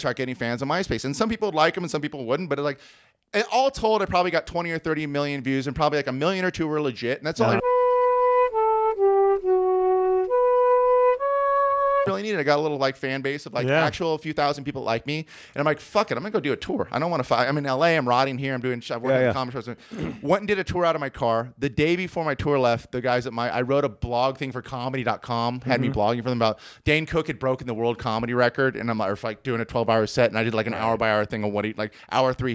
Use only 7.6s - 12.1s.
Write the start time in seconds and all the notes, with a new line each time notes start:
7.60 B4
8.49 A4
8.94 G4
9.39 F#4
10.27 B4
11.17 C#5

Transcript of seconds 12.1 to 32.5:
really needed. I got a little like fan base of like Yeah. actual few thousand people like me. And I'm like, fuck it. I'm to go do a tour. I don't want to fight. I'm in LA. I'm rotting here. I'm doing, I'm working Yeah, yeah. comedy shows. Went and did a tour out of my car. The day before my tour left, the guys at my, I wrote a blog thing for comedy.com, had Mm-hmm. me blogging for them about Dane Cook had broken the world comedy record. And I'm like, like doing a 12 hour set. And I did like an hour by hour thing on what he, like hour three,